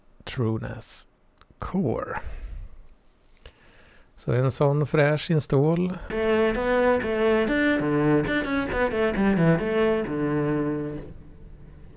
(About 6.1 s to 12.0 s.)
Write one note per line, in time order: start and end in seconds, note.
6.10 6.55 A3
6.55 7.00 B3
7.02 7.47 A3
7.47 7.79 D4
7.79 8.24 D3
8.27 8.44 D4
8.44 8.67 C#4
8.72 8.91 B3
8.91 9.13 A3
9.16 9.37 G3
9.37 9.59 E3
9.59 10.04 A3
10.06 10.97 D3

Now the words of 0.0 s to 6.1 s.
TrueNAS Core. Så en sån fräsch install